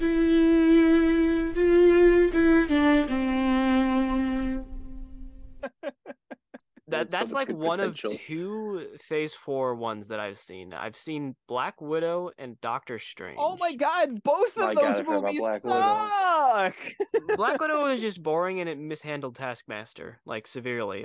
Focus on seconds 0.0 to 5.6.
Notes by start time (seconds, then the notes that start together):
0.00 E4
1.54 F4
2.33 E4
2.69 D4
3.08 C4